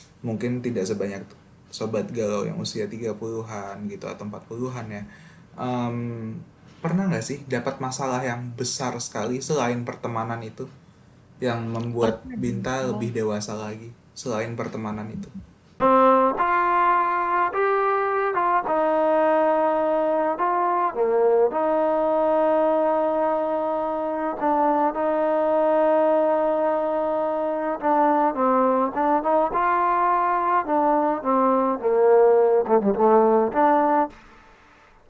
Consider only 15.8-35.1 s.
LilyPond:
\new Staff \with { instrumentName = "trombone" } { \time 4/4 \tempo 4 = 105 c'4 f'2 g'4~ | g'8 f'8 dis'2. | f'4 ais4 dis'2~ | dis'2. d'4 |
dis'1~ | dis'4 d'4 c'4 d'8 dis'8 | f'2 d'4 c'4 | ais4. a16 g16 a4 d'4 | }